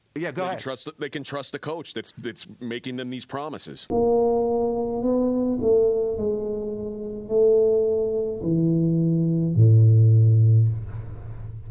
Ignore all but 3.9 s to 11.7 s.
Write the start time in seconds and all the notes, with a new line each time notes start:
3.90 A#3
5.02 B3
5.61 A3
6.17 G#3
7.28 A3
8.42 E3
9.54 A2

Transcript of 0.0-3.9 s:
tru- Yeah, go they ahead. Can trust, they can trust the coach that's that's making them these promises.